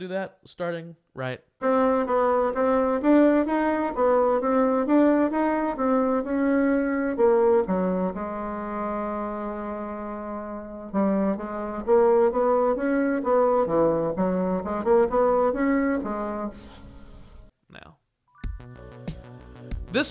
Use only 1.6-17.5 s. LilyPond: \new Staff \with { instrumentName = "bassoon" } { \time 4/4 \tempo 4 = 129 c'4 b4 c'4 d'4 | dis'4 b4 c'4 d'4 | dis'4 c'4 cis'2 | ais4 fis4 gis2~ |
gis1 | g4 gis4 ais4 b4 | cis'4 b4 e4 fis4 | gis8 ais8 b4 cis'4 gis4 | }